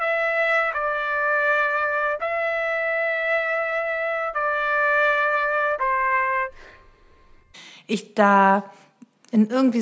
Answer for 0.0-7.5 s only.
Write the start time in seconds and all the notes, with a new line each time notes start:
0.00 E5
0.74 D5
2.20 E5
4.34 D5
5.79 C5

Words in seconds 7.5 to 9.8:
ich da in irgendwie